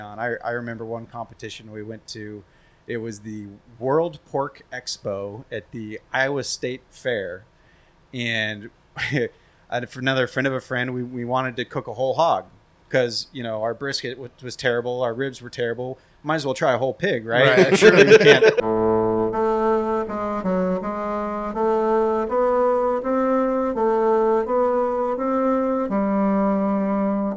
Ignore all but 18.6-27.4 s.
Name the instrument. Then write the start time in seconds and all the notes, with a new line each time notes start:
bassoon
18.60 A2
19.32 A3
20.08 G#3
20.43 F#3
20.81 G#3
21.53 A3
22.28 B3
23.02 C4
23.75 A3
24.45 B3
25.17 C4
25.89 G3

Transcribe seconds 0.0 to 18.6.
on. I I remember one competition we went to. It was the World Pork Expo at the Iowa State Fair, and another friend of a friend, we, we wanted to cook a whole hog because you know our brisket was, was terrible, our ribs were terrible. Might as well try a whole pig, right? Right. Surely we can't